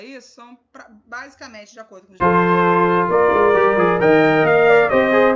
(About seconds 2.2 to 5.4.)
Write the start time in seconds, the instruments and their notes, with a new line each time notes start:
2.20 tuba F3, trombone F4, horn A4, trumpet C5
3.09 tuba A#3, horn A#4, trumpet D5
3.33 tuba G#3
3.54 tuba G3, trombone G4
3.76 tuba F3, trombone G#4
3.99 tuba D#3, trombone A#4, horn D#5, trumpet G5
4.42 tuba A#3, trumpet F5
4.68 horn D5
4.89 tuba C4, trombone G4, horn C5, trumpet D#5
5.11 trombone G#4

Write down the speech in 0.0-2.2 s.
isso são, basicamente, de acordo com os